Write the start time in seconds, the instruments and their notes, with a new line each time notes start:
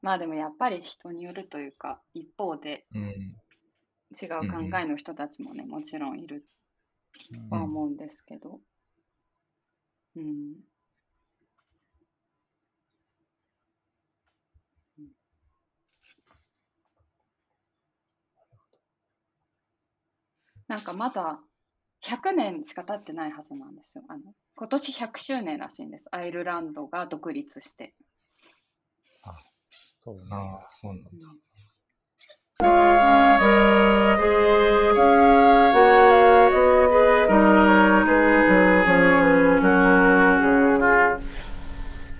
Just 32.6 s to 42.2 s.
32.60 bassoon G#3, clarinet F4, oboe C#5, flute F5
32.99 clarinet C#4
33.38 bassoon G3, clarinet A#4, flute D#5
34.17 bassoon G#3, clarinet G#4, oboe C5
34.94 bassoon C#4, oboe C#5, flute F5
35.72 bassoon A#3, clarinet F#4, flute F#5
36.10 flute F5
36.50 bassoon B3, flute D#5
36.89 clarinet G#4, oboe B4
37.27 bassoon G3, clarinet D#4, oboe A#4
37.66 flute C#5
38.04 bassoon G#3, oboe G#4, flute B4
38.48 bassoon F#3
38.84 bassoon F3, clarinet C#4, flute C#5
39.21 flute B4
39.61 bassoon F#3, oboe F#4, flute A#4
40.39 bassoon C#3, flute G#4
40.79 oboe F4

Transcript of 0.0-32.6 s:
まあでもやっぱり人によるというか、一方でうん。違う考えの人たちもね、もちろんいるは思うんですけど。うん。なんかまだ 100年しか経ってないはずなんですよ。あの今年100周年らしいんです。アイルランドが独立して。そうね。ああ、そうなんだ。